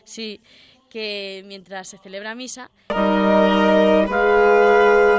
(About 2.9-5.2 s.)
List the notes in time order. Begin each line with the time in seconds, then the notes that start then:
2.90 G3 D#4 A#4 D#5
4.06 G#3 G#4 B4 F5